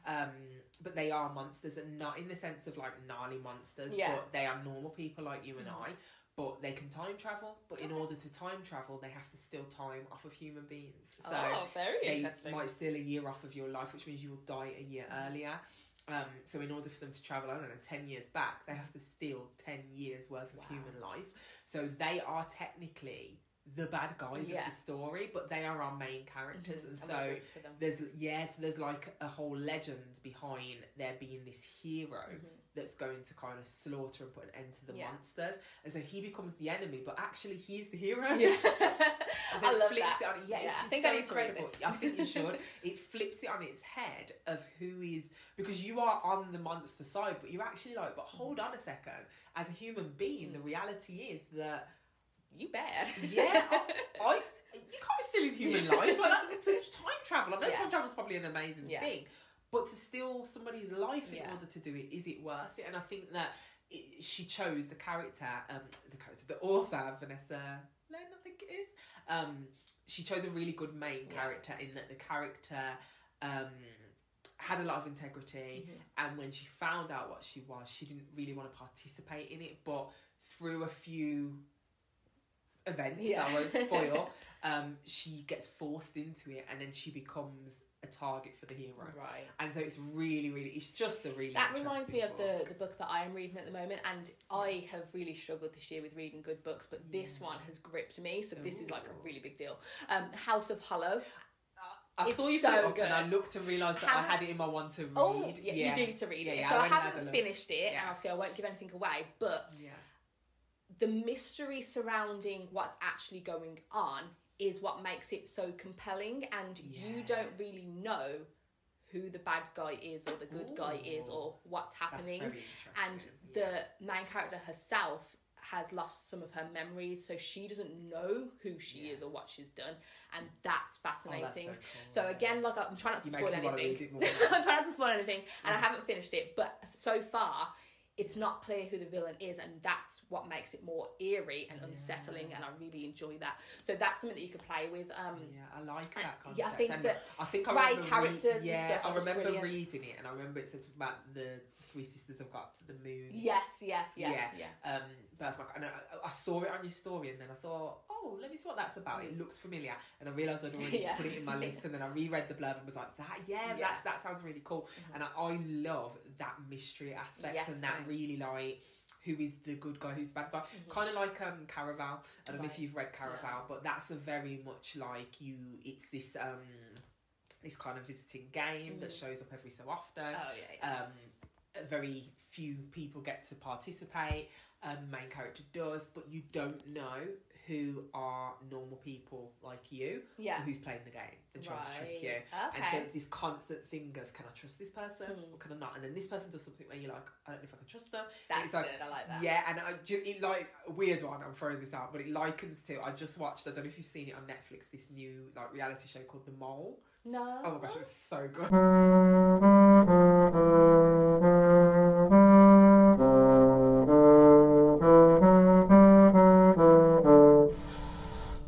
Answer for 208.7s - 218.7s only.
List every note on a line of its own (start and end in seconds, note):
208.70 209.60 F#3
209.60 210.04 G3
210.05 210.50 F3
210.51 211.39 E3
211.39 212.29 F3
212.29 213.16 G3
213.16 214.06 C3
214.06 214.95 D3
215.00 215.40 E3
215.40 215.84 F#3
215.88 216.32 G3
216.32 216.76 F#3
216.76 217.20 E3
217.22 217.67 D3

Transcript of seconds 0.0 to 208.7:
um, but they are monsters, and not in the sense of like gnarly monsters. Yeah. But they are normal people like you and Mhm. I. But they can time travel. But in order to time travel, they have to steal time off of human beings. So oh, very they interesting. might steal a year off of your life, which means you will die a year Mhm. earlier. Um, so in order for them to travel, I don't know, ten years back, they have to steal ten years worth of Wow. human life. So they are technically the bad guys Yeah. of the story, but they are our main characters, Mhm. and we so root for them. there's yes, there's like a whole legend behind there being this hero Mhm. that's going to kind of slaughter and put an end to the Yeah. monsters, and so he becomes the enemy, but actually he's the hero. Yeah. So I it love flips that. it on. Yeah, Yeah, it's, I think so I need to read incredible. this. I think you should. it flips it on its head of who is because you are on the monster side, but you're actually like, but hold on a second. As a human being, Mm. the reality is that You bad. yeah, I, I you can't be stealing human life. Like that's time travel. I know Yeah. time travel is probably an amazing Yeah. thing, but to steal somebody's life in Yeah. order to do it, is it worth it? And I think that it, she chose the character, um, the character, the author Vanessa Len, I think it is. Um, she chose a really good main character in that the character um had a lot of integrity, Mm-hmm. and when she found out what she was, she didn't really want to participate in it. But through a few events, Yeah. I won't spoil, um, she gets forced into it, and then she becomes a target for the hero. Right. And so it's really, really, it's just a really. That reminds me of the, the book that I am reading at the moment, and I have really struggled this year with reading good books, but this one has gripped me, so this is like a really big deal. Um, House of Hollow. I It's saw you so put it up and I looked and realised that I Haven't- had it in my one to read. Oh, yeah, you need to read Yeah, it. yeah, so I went and had a haven't finished it, Yeah. and obviously I won't give anything away, but Yeah. The mystery surrounding what's actually going on is what makes it so compelling, and you don't really know who the bad guy is or the good guy is or what's happening. and interesting, the main character herself has lost some of her memories, so she doesn't know who she Yeah. is or what she's done, and mm. that's fascinating. Oh, that's so cool, so again, like I'm trying not to You spoil make me want to read anything. I'm trying not to spoil anything, and I mm. haven't finished it, but so far. It's not clear who the villain is, and that's what makes it more eerie and unsettling. And I really enjoy that. So that's something that you could play with. Um, Yeah, I like that concept. yeah, I think and that I think I remember characters and yeah, stuff I remember reading it, and I remember it said something about the three sisters have got to the moon. Yes, yeah, yeah, yeah. Um, birthmark, and I, I saw it on your story, and then I thought, oh, let me see what that's about. Mm. It looks familiar, and I realised I'd already Yeah. put it in my list, and then I reread the blurb and was like, that, yeah, Yeah. Mm-hmm. that sounds really cool, and I, I love that mystery aspect Yes, and that. Really like. Who is the good guy? Who's the bad guy? Kind of like um Caraval. I don't know if Mm-hmm. You've read Caraval, Yeah. but that's a very much like you. It's this um this kind of visiting game that Mhm. shows up every so often. Oh yeah, yeah. Um, very few people get to participate. Um, main character does, but you don't know who are normal people like you, Yeah. who's playing the game and trying to trick Right. you. And so it's this constant thing of can I trust this person Hmm. or can I not? And then this person does something where you're like, I don't know if I can trust them. That's it's like, good. I like that. Yeah, and I, it like a weird one. I'm throwing this out, but it likens to. I just watched. I don't know if you've seen it on Netflix. This new like reality show called The Mole. No. Oh my gosh, it was so good.